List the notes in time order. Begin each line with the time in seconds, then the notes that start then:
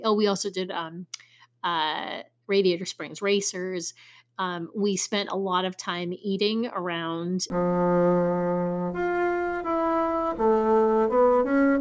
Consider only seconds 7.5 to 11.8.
7.50 F3
8.93 F4
9.63 E4
10.37 A3
11.08 B3
11.43 C#4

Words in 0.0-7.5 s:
oh we also did um, uh, Radiator Springs Racers um, we spent a lot of time eating around.